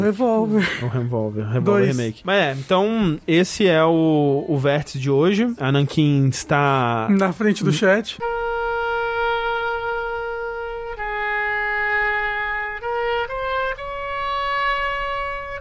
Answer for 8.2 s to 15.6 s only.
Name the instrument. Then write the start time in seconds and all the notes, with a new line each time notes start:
oboe
8.20 A#4
10.97 G#4
12.81 A#4
13.28 C5
13.77 C#5